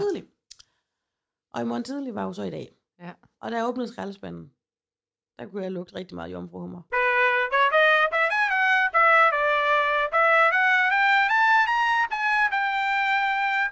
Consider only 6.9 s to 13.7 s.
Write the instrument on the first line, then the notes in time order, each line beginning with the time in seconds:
trumpet
6.92 B4
7.50 C#5
7.71 D#5
8.11 E5
8.30 G#5
8.50 F#5
8.93 E5
9.31 D5
10.12 E5
10.51 F#5
10.91 G5
11.29 A5
11.67 A#5
12.10 G#5
12.51 G5